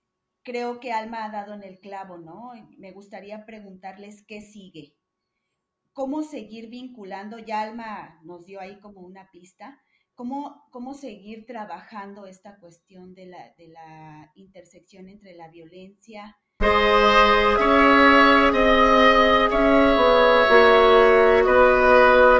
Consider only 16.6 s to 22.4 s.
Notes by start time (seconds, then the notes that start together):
16.60 G#3 G#4 C5 D#5
17.56 C#4 C#5 E5
18.52 C4 D#5
19.50 C#4 C#5 E5
19.96 B3
20.48 A#3 F#4
21.44 B3 B4 D#5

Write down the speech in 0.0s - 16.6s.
creo que Alma ha dado en el clavo, ¿no? Me gustaría preguntarles qué sigue. ¿Cómo seguir vinculando? Ya Alma nos dio ahí como una pista, ¿Cómo, ¿Cómo seguir trabajando esta cuestión de la, de la intersección entre la violencia,